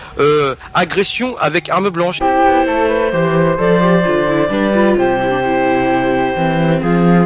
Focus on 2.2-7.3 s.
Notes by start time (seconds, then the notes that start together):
2.20 C4 E4 G4 C5
2.45 B3
2.66 A3 A4
2.87 B4
3.11 E3 G4 C5
3.58 F3 A4 D5
3.80 G4
4.04 D3 F4
4.28 E4
4.49 G3 D4 B4
4.73 F4
4.96 C3 G4 C5
5.21 E4
5.30 D4
5.45 E4
6.36 E3 C4
6.81 F3 F4 G#4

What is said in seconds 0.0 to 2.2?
euh, agression avec arme blanche.